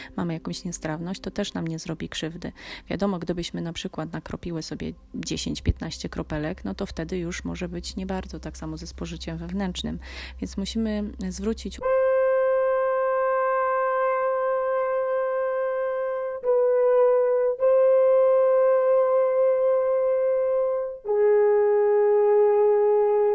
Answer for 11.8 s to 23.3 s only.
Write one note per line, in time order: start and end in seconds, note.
11.81 16.43 C5
16.43 17.58 B4
17.58 21.04 C5
21.04 23.35 G#4